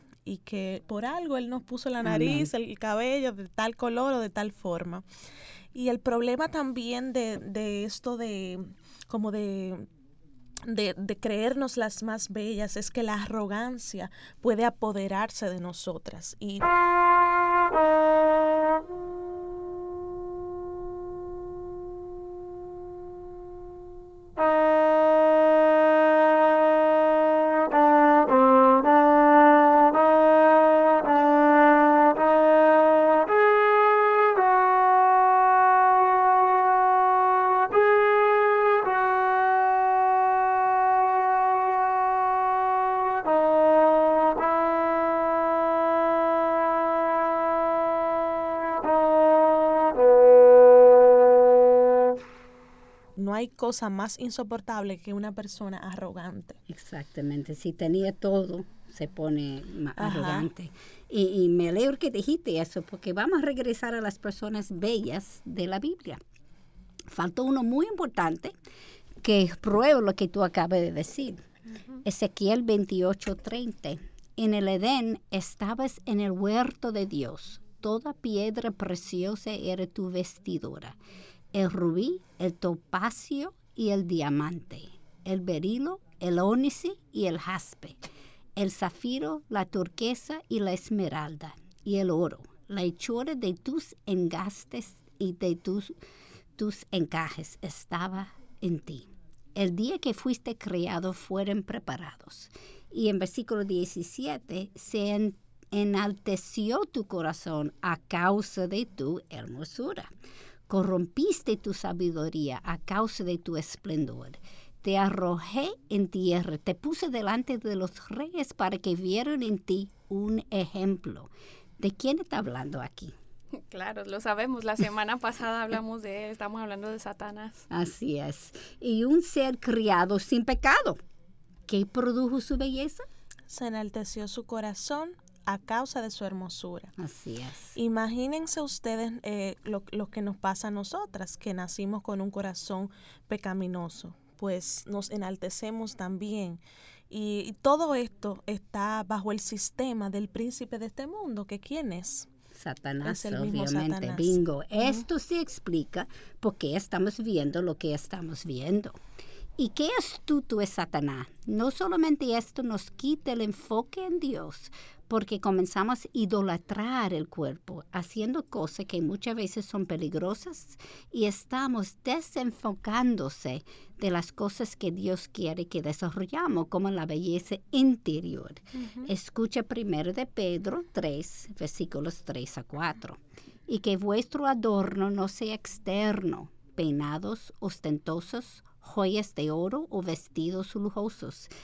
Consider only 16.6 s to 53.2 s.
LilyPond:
\new Staff \with { instrumentName = "trombone" } { \time 4/4 \tempo 4 = 54 f'4 dis'4 f'2~ | f'2. dis'4~ | dis'2 d'8 c'8 d'4 | dis'4 d'4 dis'4 gis'4 |
fis'2. gis'4 | fis'1 | dis'4 e'2.~ | e'4 dis'4 b2 | }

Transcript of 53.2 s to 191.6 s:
no hay cosa más insoportable que una persona arrogante. Exactamente. Si tenía todo, se pone Ajá. arrogante. Y, y me alegro que dijiste eso, porque vamos a regresar a las personas bellas de la Biblia. Faltó uno muy importante que prueba lo que tú acabas de decir. Ezequiel 28:30. En el Edén estabas en el huerto de Dios. Toda piedra preciosa era tu vestidura. El rubí, el topacio y el diamante. El berilo, el ónice y el jaspe. El zafiro, la turquesa y la esmeralda. Y el oro, la hechura de tus engastes y de tus, tus encajes estaba en ti el día que fuiste criado fueron preparados. Y en versículo 17, se en- enalteció tu corazón a causa de tu hermosura. Corrompiste tu sabiduría a causa de tu esplendor. Te arrojé en tierra, te puse delante de los reyes para que vieran en ti un ejemplo. ¿De quién está hablando aquí? Claro, lo sabemos. La semana pasada hablamos de él, estamos hablando de Satanás. Así es. Y un ser criado sin pecado. ¿Qué produjo su belleza? Se enalteció su corazón a causa de su hermosura. Así es. Imagínense ustedes eh, lo, lo que nos pasa a nosotras, que nacimos con un corazón pecaminoso, pues nos enaltecemos también. Y, y todo esto está bajo el sistema del príncipe de este mundo, que quién es. Satanás, obviamente. Satanás. Bingo. Esto sí explica por qué estamos viendo lo que estamos viendo. ¿Y qué astuto es Satanás? No solamente esto nos quita el enfoque en Dios, porque comenzamos a idolatrar el cuerpo, haciendo cosas que muchas veces son peligrosas y estamos desenfocándose de las cosas que Dios quiere que desarrollamos, como la belleza interior. Escucha primero de Pedro 3, versículos 3 a 4. Y que vuestro adorno no sea externo, peinados ostentosos, joyas de oro o vestidos lujosos,